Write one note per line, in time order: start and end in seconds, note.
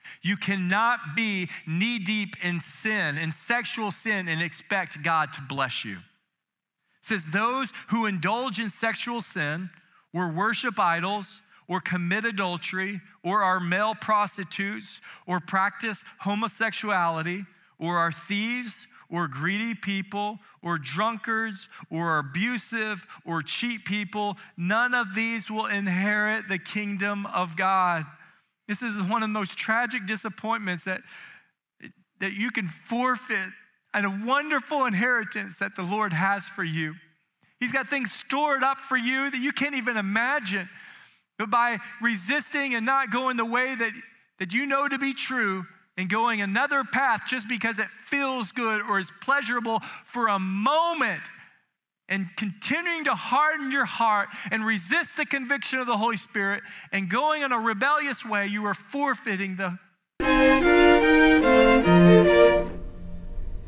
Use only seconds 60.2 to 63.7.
60.20 60.61 C4
60.20 60.59 D#4
60.20 60.63 C5
60.20 60.61 G#5
60.59 61.01 D4
60.59 61.00 F4
60.59 61.40 A#4
60.59 61.00 F5
61.00 61.40 D#4
61.00 61.43 D#4
61.00 61.41 G5
61.40 61.81 A3
61.40 61.83 C4
61.40 61.81 C5
61.40 61.83 F5
61.81 62.24 F3
61.81 62.64 F4
61.81 62.02 A#4
61.81 62.23 D#5
62.06 62.26 A4
62.23 62.65 A#3
62.23 62.68 A#4
62.23 62.64 D5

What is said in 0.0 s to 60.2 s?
You cannot be knee deep in sin, in sexual sin, and expect God to bless you. It says, Those who indulge in sexual sin or worship idols or commit adultery or are male prostitutes or practice homosexuality or are thieves or greedy people or drunkards or abusive or cheat people, none of these will inherit the kingdom of God. This is one of the most tragic disappointments that, that you can forfeit and a wonderful inheritance that the Lord has for you. He's got things stored up for you that you can't even imagine. But by resisting and not going the way that, that you know to be true and going another path just because it feels good or is pleasurable for a moment, and continuing to harden your heart and resist the conviction of the Holy Spirit and going in a rebellious way, you are forfeiting the,